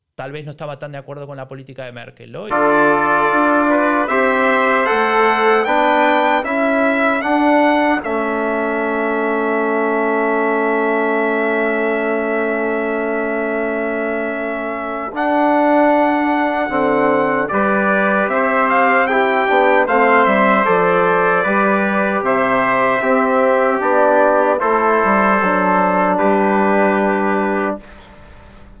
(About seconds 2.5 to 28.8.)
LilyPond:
<<
  \new Staff \with { instrumentName = "trumpet" } { \time 4/4 \tempo 4 = 76 d''2 e''4 fis''4 | g''4 e''4 fis''4 e''4~ | e''1~ | e''1 |
fis''2. d''4 | e''8 f''8 g''4 f''8 e''8 d''4~ | d''4 e''2 d''4 | c''2 b'2 | }
  \new Staff \with { instrumentName = "trumpet" } { \time 4/4 a'4. b'8 c''2 | b'4 a'2.~ | a'1~ | a'1~ |
a'2. b'4 | c''4 g'4 c''2 | b'4 c''4 g'2 | a'2 g'2 | }
  \new Staff \with { instrumentName = "trombone" } { \time 4/4 f'2 g'4 a'4 | d'4 e'4 d'4 cis'4~ | cis'1~ | cis'1 |
d'2 c'4 g'4~ | g'4 e'8 d'8 c'4 a'4 | g'2 c'4 d'4 | e'4 d'2. | }
  \new Staff \with { instrumentName = "bassoon" } { \time 4/4 d4 d'4 c'4 a4 | b4 cis'4 d'4 a4~ | a1~ | a1 |
d'2 d4 g4 | c'4. b8 a8 g8 f4 | g4 c4 c'4 b4 | a8 g8 fis4 g2 | }
>>